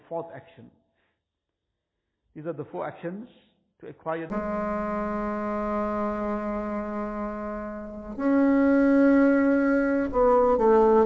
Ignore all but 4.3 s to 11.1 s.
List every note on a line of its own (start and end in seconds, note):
4.30 8.16 G#3
8.16 10.09 C#4
10.12 10.57 B3
10.57 11.06 A3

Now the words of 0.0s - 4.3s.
fourth action. These are the four actions to acquire